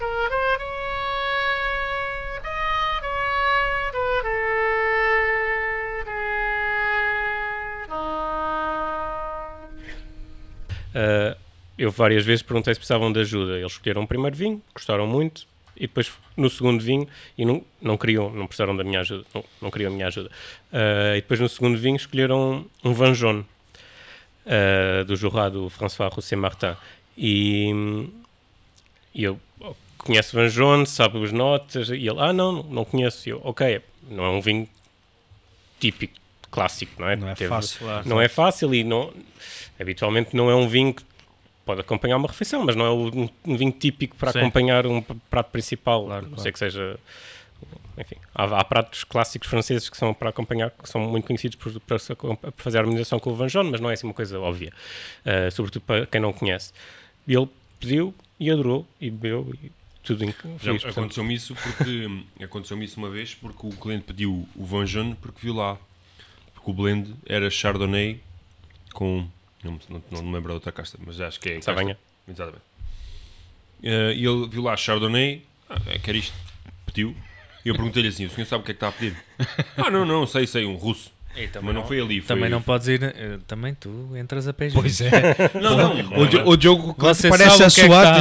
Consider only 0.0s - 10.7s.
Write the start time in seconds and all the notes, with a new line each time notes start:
0.00 A#4
0.30 C5
0.58 C#5
2.43 D#5
3.02 C#5
3.93 B4
4.23 A4
6.06 G#4
7.88 D#4